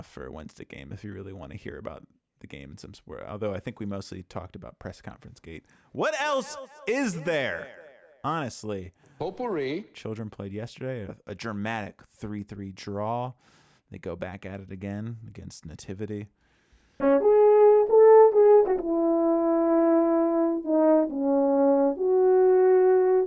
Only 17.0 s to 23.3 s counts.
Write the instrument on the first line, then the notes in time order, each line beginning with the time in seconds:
horn
17.00 C#4
17.21 G#4
17.89 A4
18.32 G#4
18.66 F#4
18.78 E4
20.64 D#4
21.09 C#4
21.96 F#4